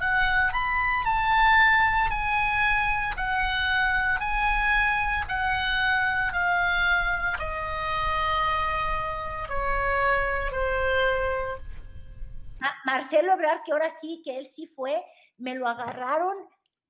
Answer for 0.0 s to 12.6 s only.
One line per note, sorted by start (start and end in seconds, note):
0.00 0.52 F#5
0.52 1.05 B5
1.05 2.10 A5
2.10 3.15 G#5
3.17 4.20 F#5
4.20 5.25 G#5
5.28 6.33 F#5
6.33 7.38 F5
7.38 9.48 D#5
9.48 10.51 C#5
10.51 11.56 C5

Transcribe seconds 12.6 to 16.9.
Ah, Marcelo Ebrard, que ahora sí, que él sí fue, me lo agarraron.